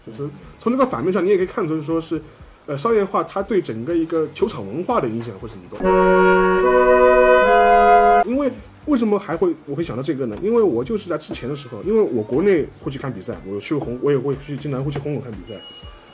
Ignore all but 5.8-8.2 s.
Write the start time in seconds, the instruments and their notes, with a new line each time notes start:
5.80 bassoon F#3, clarinet F#4, oboe A#4, flute C#5
6.59 bassoon B3, oboe B4, flute D#5
7.40 bassoon G#3, clarinet G#4, flute F5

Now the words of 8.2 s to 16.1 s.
因为为什么还会我会想到这个呢？因为我就是在之前的时候，因为我国内会去看比赛，我去红我也会去经常会去红总看比赛。